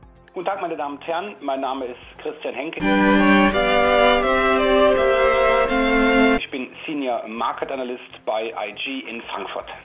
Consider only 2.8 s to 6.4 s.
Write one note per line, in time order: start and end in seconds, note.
2.80 3.51 G3
2.80 3.52 D4
2.80 3.18 B4
2.80 3.52 G5
3.18 3.53 C#5
3.52 4.22 B3
3.52 5.66 G4
3.52 4.23 D5
3.52 4.22 F5
4.22 4.94 C4
4.22 6.37 C5
4.22 4.58 E5
4.58 4.94 D5
4.96 5.68 A#3
4.96 5.68 E5
5.68 6.38 A3
5.68 6.38 C4
5.68 6.38 F5